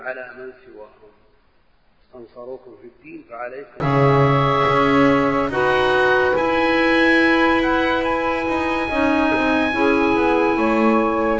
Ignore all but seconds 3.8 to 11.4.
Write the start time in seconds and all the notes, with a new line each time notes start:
3.80 C#3 G#4 C#5 E5
4.67 C#4
5.48 D#4 F#4 B4 F#5
6.35 E4 G#5
7.62 F#5
8.04 G#5
8.47 D#4
8.88 C#4 D#4 D#5
9.33 C4
9.71 C#4 E4 G#4
10.16 B3
10.56 A3 C#5